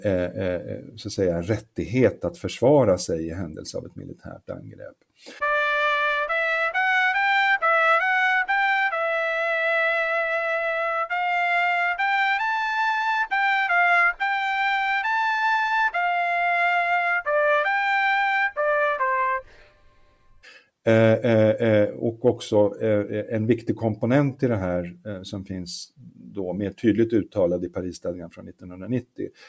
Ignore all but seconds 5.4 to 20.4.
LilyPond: \new Staff \with { instrumentName = "trumpet" } { \time 4/4 \tempo 4 = 137 d''2 e''4 fis''4 | g''4 e''4 fis''4 g''4 | e''1~ | e''4 f''2 g''4 |
a''2 g''4 f''4 | g''2 a''2 | f''2. d''4 | g''2 d''4 c''4 | }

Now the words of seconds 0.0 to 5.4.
så att säga, rättighet att försvara sig i händelse av ett militärt angrepp.